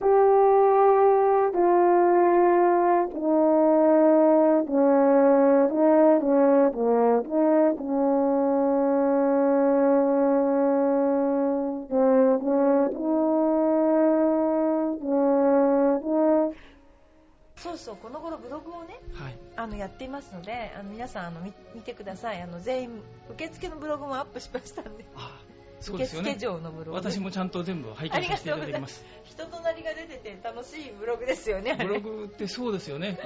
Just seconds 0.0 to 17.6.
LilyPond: \new Staff \with { instrumentName = "horn" } { \time 4/4 \tempo 4 = 116 g'2. f'4~ | f'2 dis'2~ | dis'4 cis'2 dis'4 | cis'4 ais4 dis'4 cis'4~ |
cis'1~ | cis'2. c'4 | cis'4 dis'2.~ | dis'4 cis'2 dis'4 | }